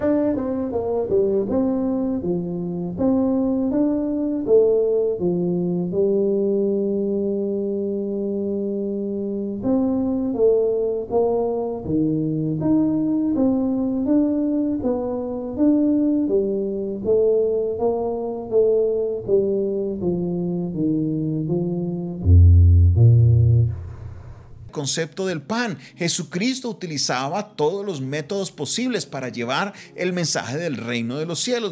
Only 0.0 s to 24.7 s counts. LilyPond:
\new Staff \with { instrumentName = "tuba" } { \time 4/4 \tempo 4 = 81 d'8 c'8 ais8 g8 c'4 f4 | c'4 d'4 a4 f4 | g1~ | g4 c'4 a4 ais4 |
dis4 dis'4 c'4 d'4 | b4 d'4 g4 a4 | ais4 a4 g4 f4 | dis4 f4 f,4 ais,4 | }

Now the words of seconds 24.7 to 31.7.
concepto del pan. Jesucristo utilizaba todos los métodos posibles para llevar el mensaje del reino de los cielos,